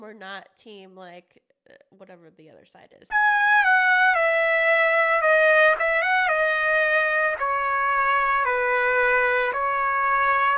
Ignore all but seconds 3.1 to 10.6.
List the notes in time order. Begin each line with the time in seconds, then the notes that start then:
3.10 G#5
3.64 F#5
4.15 E5
5.21 D#5
5.79 E5
6.02 F#5
6.28 D#5
7.39 C#5
8.45 B4
9.52 C#5